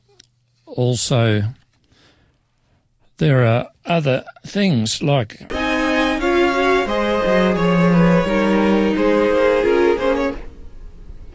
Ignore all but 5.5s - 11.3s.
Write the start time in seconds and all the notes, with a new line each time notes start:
5.50 C4 D#4 D#5 G#5
6.17 C#4 F4 C#5 F5
6.52 F#4
6.85 G#3 G#4 C5 D#5
7.26 F#3
7.55 F3 C#5
7.92 B4
8.23 G3 D#4 A#4
8.96 G#3 G#4 C5
9.29 A#3
9.62 C#4 F4 A#4
9.96 A#3 C#4 C5
10.15 C#5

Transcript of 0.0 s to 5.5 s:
also, there are other things like